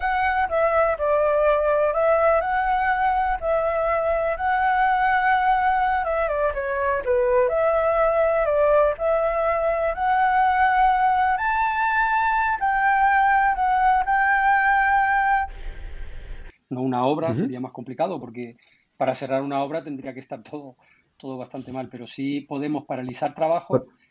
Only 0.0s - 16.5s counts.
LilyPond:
\new Staff \with { instrumentName = "flute" } { \time 4/4 \tempo 4 = 124 fis''4 e''4 d''2 | e''4 fis''2 e''4~ | e''4 fis''2.~ | fis''8 e''8 d''8 cis''4 b'4 e''8~ |
e''4. d''4 e''4.~ | e''8 fis''2. a''8~ | a''2 g''2 | fis''4 g''2. | }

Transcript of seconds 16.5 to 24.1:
no una obra, sería más complicado porque para cerrar una obra tendría que estar todo, todo bastante mal, pero sí podemos paralizar trabajo.